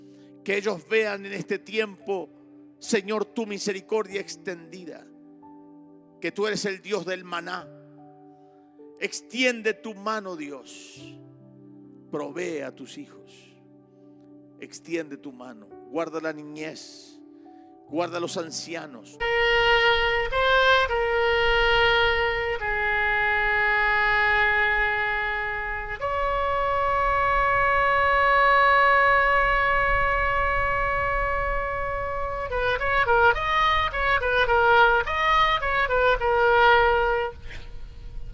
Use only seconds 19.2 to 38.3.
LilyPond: \new Staff \with { instrumentName = "oboe" } { \time 4/4 \tempo 4 = 106 ais'2 c''4 ais'4~ | ais'2 gis'2~ | gis'1 | cis''1~ |
cis''1~ | cis''2.~ cis''8 b'8 | cis''8 ais'8 dis''4 cis''8 b'8 ais'4 | dis''4 cis''8 b'8 ais'2 | }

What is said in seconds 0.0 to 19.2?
Que ellos vean en este tiempo, Señor, tu misericordia extendida. Que tú eres el Dios del maná. Extiende tu mano, Dios. Provee a tus hijos. Extiende tu mano. Guarda la niñez. Guarda a los ancianos.